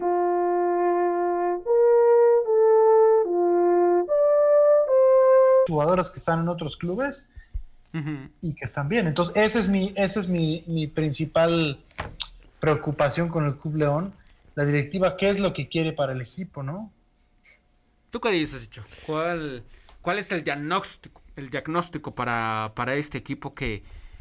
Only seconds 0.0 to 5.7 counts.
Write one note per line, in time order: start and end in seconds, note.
0.00 1.62 F4
1.65 2.45 A#4
2.45 3.24 A4
3.24 4.05 F4
4.08 4.87 D5
4.87 5.66 C5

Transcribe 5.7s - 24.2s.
jugadores que están en otros clubes y que están bien. Entonces, ese es mi, ese es mi, mi principal preocupación con el Club León. La directiva, ¿qué es lo que quiere para el equipo, no? ¿Tú qué dices, Hicho? ¿Cuál, ¿Cuál es el diagnóstico, el diagnóstico para, para este equipo que,